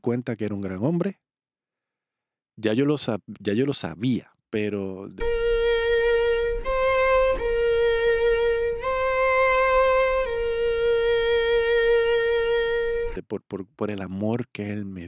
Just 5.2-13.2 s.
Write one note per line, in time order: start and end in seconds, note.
5.20 6.64 A#4
6.64 7.36 C5
7.38 8.81 A#4
8.81 10.25 C5
10.25 13.15 A#4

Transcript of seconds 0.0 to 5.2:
cuenta que era un gran hombre. Ya yo lo, sabía, pero